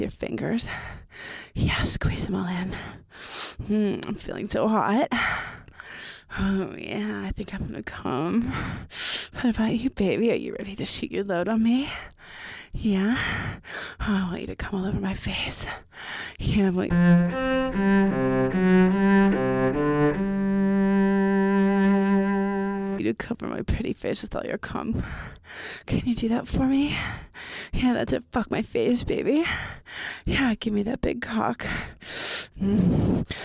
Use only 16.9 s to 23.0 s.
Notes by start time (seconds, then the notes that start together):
16.90 F3
17.31 C4
17.74 G3
18.10 C3
18.52 F#3
18.91 G3
19.35 C3
19.73 D3
20.15 G3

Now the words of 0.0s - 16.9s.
your fingers. Yeah, squeeze them all in. Mm, I'm feeling so hot. Oh, yeah, I think I'm gonna come. What about you, baby? Are you ready to shoot your load on me? Yeah? Oh, I want you to come all over my face. Yeah, I want